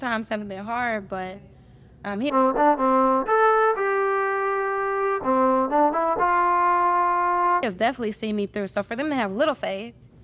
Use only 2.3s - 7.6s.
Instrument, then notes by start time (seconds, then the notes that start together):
trombone
2.30 C4
2.56 D4
2.77 C4
3.27 A4
3.76 G4
5.23 C4
5.69 D4
5.92 E4
6.19 F4